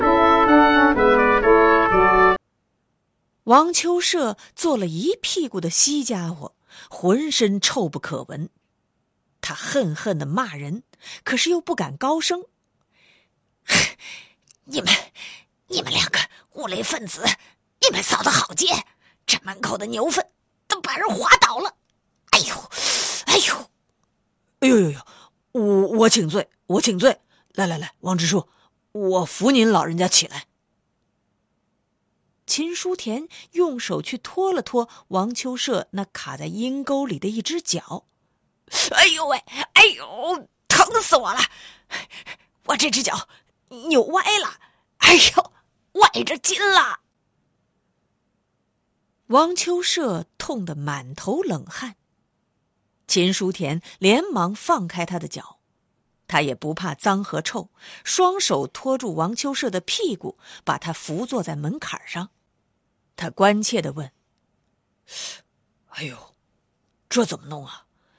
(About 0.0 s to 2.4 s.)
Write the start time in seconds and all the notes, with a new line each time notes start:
0.00 C#4 E4 A4 E5
0.46 D4 F#5
0.71 C#4
0.93 G#3 B3 B4 E5
1.17 D5
1.41 A3 E4 A4 C#5
1.91 F#3 F#4 D5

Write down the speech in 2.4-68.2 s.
王秋社做了一屁股的稀家伙，浑身臭不可闻。他恨恨的骂人，可是又不敢高声。你们，你们两个无类分子，你们扫的好街，这门口的牛粪都把人滑倒了。哎呦，哎呦，哎呦呦呦！我我请罪，我请罪。来来来，王支书，我扶您老人家起来。秦书田用手去拖了拖王秋社那卡在阴沟里的一只脚。哎呦喂，哎呦，疼死我了！我这只脚扭歪了，哎呦，崴着筋了。王秋社痛得满头冷汗。秦书田连忙放开他的脚，他也不怕脏和臭，双手托住王秋社的屁股，把他扶坐在门槛上。他关切的问：“哎呦，这怎么弄啊？